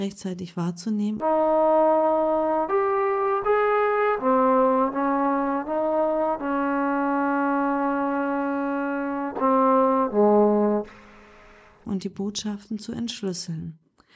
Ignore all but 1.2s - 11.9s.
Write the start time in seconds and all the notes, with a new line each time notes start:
1.20 D#4
2.68 G4
3.44 G#4
4.19 C4
4.91 C#4
5.66 D#4
6.39 C#4
9.39 C4
10.10 G#3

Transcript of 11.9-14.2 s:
und die Botschaften zu entschlüsseln.